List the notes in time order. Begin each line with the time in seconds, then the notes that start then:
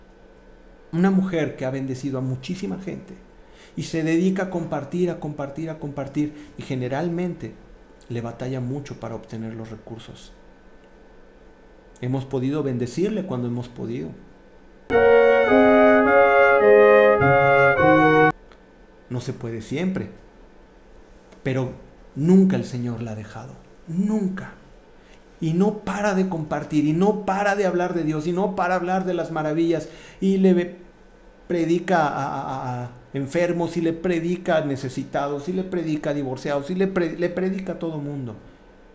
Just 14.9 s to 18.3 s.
14.90 A#3 A#4 C#5 F#5
15.47 C4 G#4 D#5
16.04 C#4 C#5 F5
16.60 G#3 C5 D#5
17.19 C#3 C#5 F5
17.74 D#3 F#4 C5 F#5
18.01 A#4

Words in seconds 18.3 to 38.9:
No se puede siempre, pero nunca el Señor la ha dejado, nunca. Y no para de compartir, y no para de hablar de Dios, y no para hablar de las maravillas, y le predica a, enfermos, y le predica a necesitados, y le predica a divorciados, y le, predica a todo mundo.